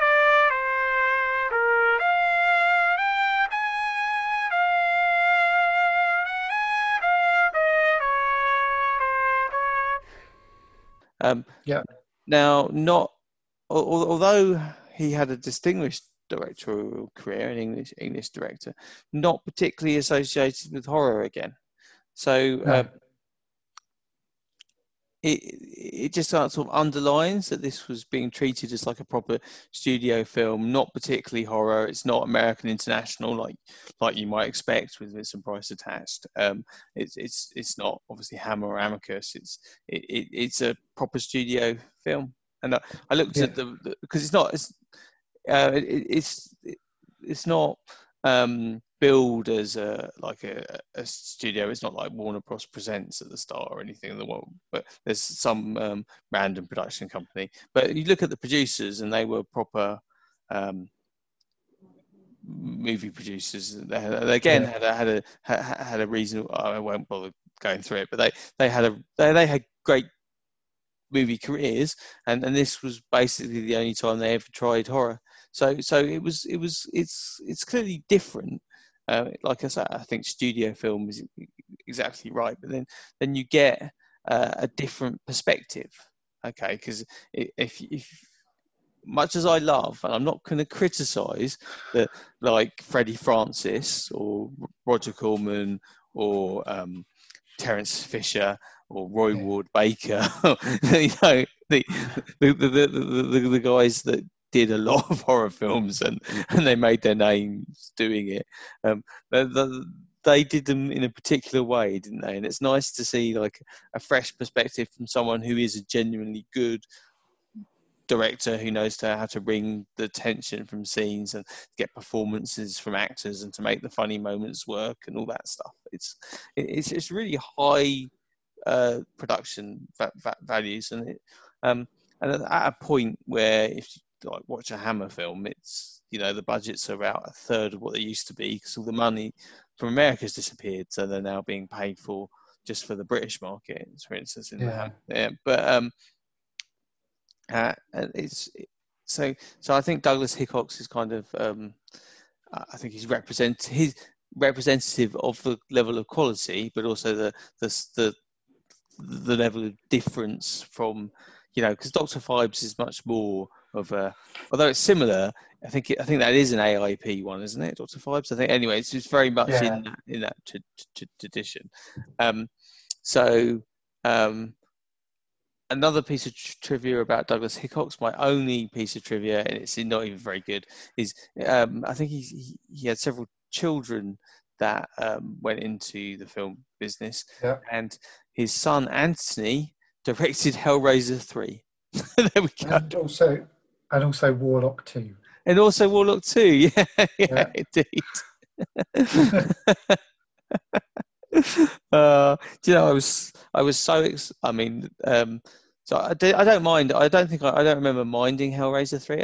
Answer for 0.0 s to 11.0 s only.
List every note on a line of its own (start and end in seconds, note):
0.00 0.50 D5
0.50 1.50 C5
1.51 1.99 A#4
1.99 2.97 F5
2.97 3.47 G5
3.50 4.50 G#5
4.50 6.25 F5
6.25 6.50 F#5
6.50 7.00 G#5
7.01 7.51 F5
7.53 8.00 D#5
8.00 8.99 C#5
8.99 9.49 C5
9.51 10.01 C#5